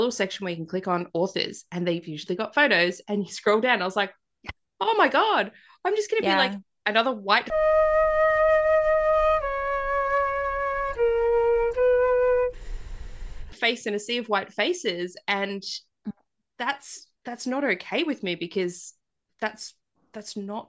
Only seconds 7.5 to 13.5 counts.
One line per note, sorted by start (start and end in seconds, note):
7.50 9.41 D#5
9.41 10.94 C#5
10.96 11.73 A#4
11.75 12.52 B4